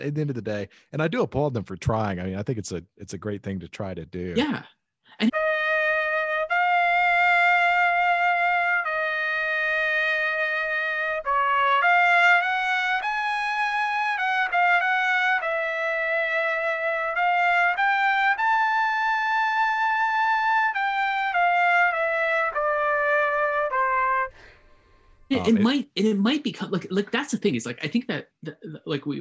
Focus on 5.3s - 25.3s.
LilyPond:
\new Staff \with { instrumentName = "trumpet" } { \time 4/4 \tempo 4 = 101 dis''2 f''2~ | f''2 dis''2~ | dis''2 cis''4 f''4 | fis''4 gis''2 fis''8 f''8 |
fis''4 e''2. | f''4 g''4 a''2~ | a''2 g''4 f''4 | e''4 d''2 c''4 | }